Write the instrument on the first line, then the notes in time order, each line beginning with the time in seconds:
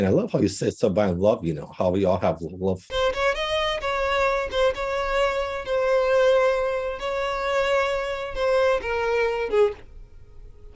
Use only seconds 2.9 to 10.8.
violin
2.90 C5
3.13 C#5
3.34 D#5
3.80 C#5
4.51 C5
4.75 C#5
5.65 C5
6.99 C#5
8.34 C5
8.81 A#4
9.50 G#4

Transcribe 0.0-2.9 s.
And I love how you said something love, you know, how we all have love